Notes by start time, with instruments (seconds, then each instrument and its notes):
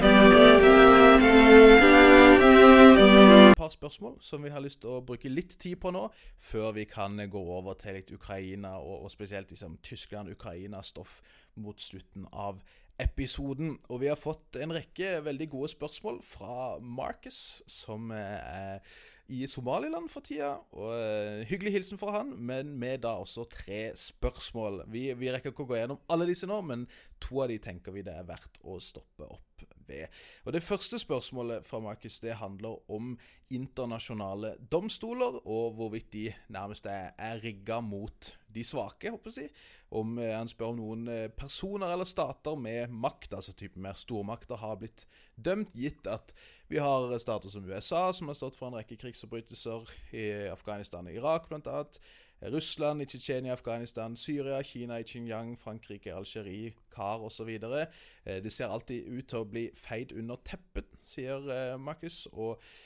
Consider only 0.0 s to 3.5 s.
0.00 cello G3, viola B3, violin G4 D5
0.33 cello A3
0.59 cello A#3, viola C4, violin E5
1.19 cello A3, violin A4 F5
1.79 cello B3, viola D4, violin G4
2.37 cello C4, viola C4, violin E5
2.96 cello G3, viola B3, violin D5
3.27 violin F4